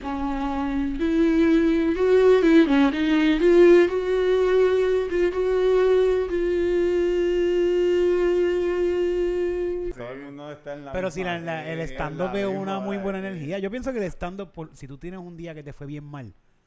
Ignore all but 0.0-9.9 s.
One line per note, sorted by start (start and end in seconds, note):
0.02 0.99 C#4
0.99 1.95 E4
1.95 2.42 F#4
2.42 2.66 E4
2.66 2.90 C#4
2.92 3.39 D#4
3.39 3.88 F4
3.88 5.09 F#4
5.09 5.32 F4
5.32 6.29 F#4
6.29 9.91 F4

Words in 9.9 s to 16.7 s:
sí, Todo el mundo está en la Pero si misma- la- la- el stand-up es una muy buena energía. Yo pienso que el stand-up, si tú tienes un día que te fue bien mal,